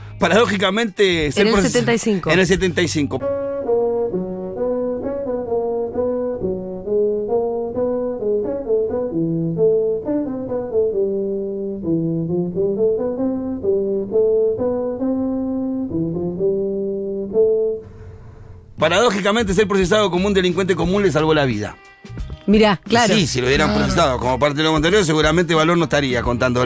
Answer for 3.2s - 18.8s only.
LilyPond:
\new Staff \with { instrumentName = "tuba" } { \time 4/4 \tempo 4 = 132 cis'4 ais4 fis4 b4 | cis'8 b8 ais4 b4 fis4 | gis4 ais4 b4 gis8 cis'8 | a8 b8 e4 a4 d'8 c'8 |
b8 a8 g2 e4 | f8 g8 a8 b8 c'4 g4 | a4 b4 c'2 | e8 f8 g2 a4 | }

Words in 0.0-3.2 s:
Paradójicamente, ser el proces- 75. En el 75.